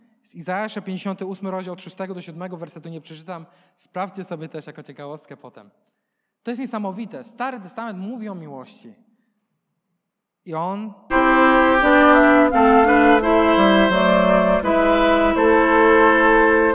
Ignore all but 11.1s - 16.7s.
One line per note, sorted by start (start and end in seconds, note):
11.10 11.82 C4
11.10 11.80 E4
11.10 12.49 G4
11.10 11.79 C5
11.80 12.52 B3
11.80 12.51 D4
11.80 12.14 D5
12.14 12.49 E5
12.50 13.56 A3
12.50 12.84 C4
12.50 12.87 A4
12.50 13.20 F5
12.84 13.19 D4
12.84 13.21 B4
13.21 13.91 E4
13.21 14.63 C5
13.21 13.92 E5
13.56 13.89 G3
13.89 14.59 F#3
13.89 14.62 A3
13.89 14.63 D5
14.62 15.33 G#3
14.62 16.74 E4
14.62 15.33 B4
14.62 15.35 E5
15.35 16.74 A3
15.35 16.74 A4
15.35 16.74 C5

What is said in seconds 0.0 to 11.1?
Z Izajasza 58 rozdział od 6 do 7 wersetu nie przeczytam. Sprawdźcie sobie też jako ciekawostkę potem. To jest niesamowite. Stary Testament mówi o miłości. I on